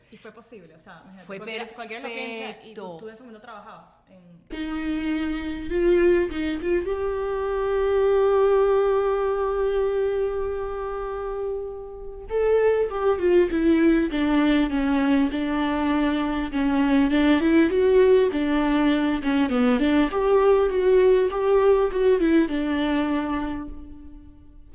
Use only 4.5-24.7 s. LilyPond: \new Staff \with { instrumentName = "viola" } { \time 4/4 \tempo 4 = 100 dis'2 f'4 dis'8 f'8 | g'1~ | g'1~ | g'4 a'4 g'8 f'8 e'4 |
d'4 cis'4 d'2 | cis'4 d'8 e'8 fis'4 d'4~ | d'8 cis'8 b8 d'8 g'4 fis'4 | g'4 fis'8 e'8 d'2 | }